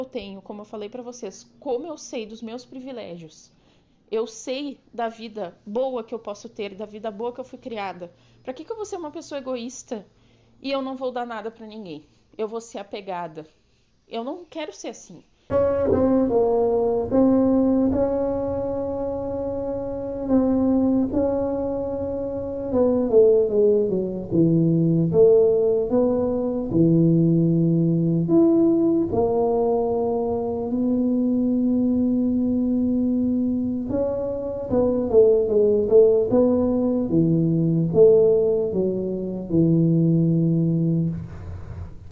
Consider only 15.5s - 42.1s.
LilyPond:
\new Staff \with { instrumentName = "tuba" } { \time 4/4 \tempo 4 = 75 cis'8 c'8 ais4 c'4 cis'4~ | cis'2 c'4 cis'4~ | cis'4 b8 a8 gis8 fis8 e4 | a4 b4 e2 |
e'4 ais2 b4~ | b2. cis'4 | b8 a8 gis8 a8 b4 e4 | a4 fis4 e2 | }